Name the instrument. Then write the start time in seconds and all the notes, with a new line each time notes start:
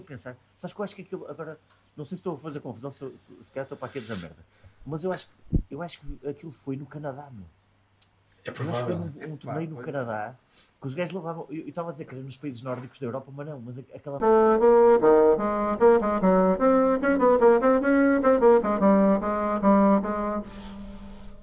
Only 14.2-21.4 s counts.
bassoon
14.20 A3
14.59 A#3
15.00 D#3
15.37 G#3
15.79 A#3
16.00 G#3
16.21 F#3
16.58 C4
17.02 C#4
17.18 B3
17.40 A#3
17.61 C4
17.80 C#4
18.22 C4
18.40 A#3
18.62 G#3
18.79 G3
19.20 G#3
19.61 G3
20.02 G#3